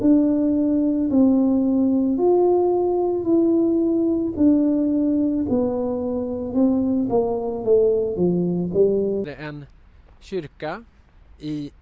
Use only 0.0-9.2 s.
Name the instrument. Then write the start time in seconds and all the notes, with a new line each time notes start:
tuba
0.00 D4
1.10 C4
2.18 F4
3.23 E4
4.36 D4
5.48 B3
6.54 C4
7.09 A#3
7.64 A3
8.16 F3
8.73 G3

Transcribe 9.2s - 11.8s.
det en kyrka i